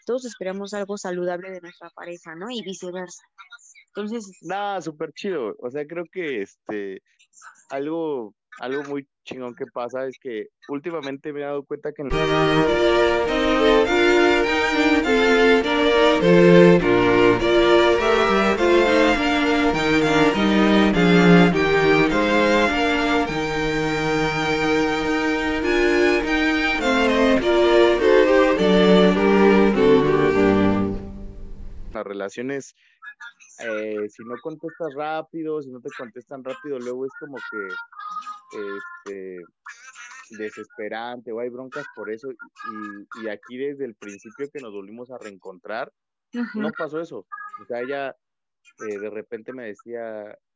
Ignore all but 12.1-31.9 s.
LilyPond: <<
  \new Staff \with { instrumentName = "violin" } { \time 4/4 \tempo 4 = 102 dis''4 d''4 dis''4 f''4 | g''4 f''4 d''4 c''4 | ais'4 d''4 e''4 f''4~ | f''4 g''8 f''8 dis''4 f''4 |
g''4 f''2 g''4~ | g''2. gis''4 | g''4 f''8 dis''8 d''4 c''4 | d''4 ais'4 a'8 g'4. | }
  \new Staff \with { instrumentName = "violin" } { \time 4/4 ais'2~ ais'8 a'8 ais'4~ | ais'4 a'4 ais'4 a'4 | f'4 ais'2 c''4 | ais'2. gis'4 |
g'4 c''4 ais'2~ | ais'1~ | ais'4 c''4 ais'4 a'8 g'8 | a'4 g'4 fis'4 d'4 | }
  \new Staff \with { instrumentName = "viola" } { \time 4/4 g'4 f'4 dis'4 f'4 | dis'8 d'8 c'4 d'8 dis'8 f'4 | d'4 f'4 g'4 f'8 dis'8 | d'4 dis'8 d'8 dis'4 d'4 |
dis'2 d'4 dis'4~ | dis'2. f'4 | dis'4 c'4 f'4 fis'8 g'8 | d'2 c'8 ais4. | }
  \new Staff \with { instrumentName = "cello" } { \time 4/4 dis4 ais4 c'4 d'4 | dis'4 f'4 ais4 f4 | ais,4 ais4 a8 g8 a4 | ais4 dis4 g4 f4 |
dis4 gis4 ais4 dis4~ | dis2 dis'4 d'4 | dis'4 a4 ais4 dis'4 | fis4 g4 d4 g,4 | }
>>